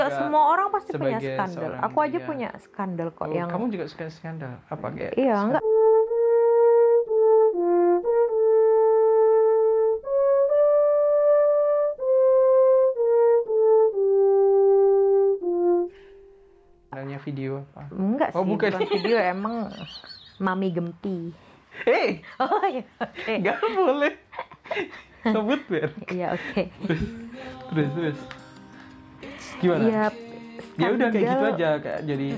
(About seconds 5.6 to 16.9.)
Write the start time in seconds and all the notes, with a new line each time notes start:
5.60 A4
6.07 A#4
7.06 A4
7.52 F4
8.03 A#4
8.28 A4
10.03 C#5
10.49 D5
11.98 C5
12.95 A#4
13.46 A4
13.92 G4
15.41 F4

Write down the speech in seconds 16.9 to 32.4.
skandalnya video apa? enggak Oh, sih, bukan. bukan video emang mami gempi. Hei, Oh iya, oke. nggak boleh. Sebut Ber. Iya, oke. Terus terus. Gimana? Iya. ya udah kayak gitu aja kayak jadi